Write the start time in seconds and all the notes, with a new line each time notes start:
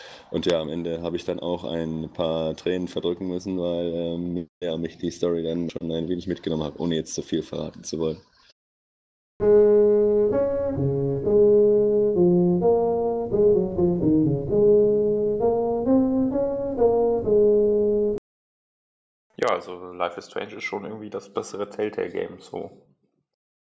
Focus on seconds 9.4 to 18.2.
9.40 G#3
10.31 C#4
10.76 C#3
11.24 G#3
12.15 F3
12.61 A#3
13.32 G#3
13.53 F#3
13.77 F3
14.02 D#3
14.24 C#3
14.50 G#3
15.40 A#3
15.85 C4
16.31 C#4
16.77 A#3
17.24 G#3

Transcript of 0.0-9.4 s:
Und ja, am Ende habe ich dann auch ein paar Tränen verdrücken müssen, weil ähm, ja, mich die Story dann schon ein wenig mitgenommen hat, ohne jetzt zu viel verraten zu wollen.